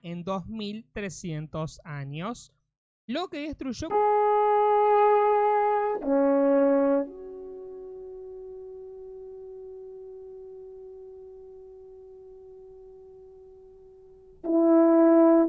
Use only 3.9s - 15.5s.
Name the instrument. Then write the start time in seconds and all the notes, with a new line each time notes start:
horn
3.90 G#4
6.01 C#4
7.06 F#4
14.44 E4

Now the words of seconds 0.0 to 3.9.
en 2300 años, lo que destruyó